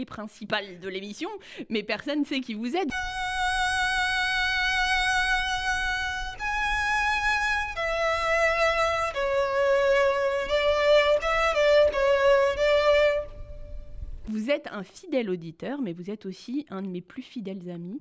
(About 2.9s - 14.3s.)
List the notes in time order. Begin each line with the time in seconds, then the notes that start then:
2.90 F#5
6.39 G#5
7.75 E5
9.14 C#5
10.48 D5
11.21 E5
11.54 D5
11.92 C#5
12.56 D5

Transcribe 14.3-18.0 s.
Vous êtes un fidèle auditeur, mais vous êtes aussi un de mes plus fidèles amis.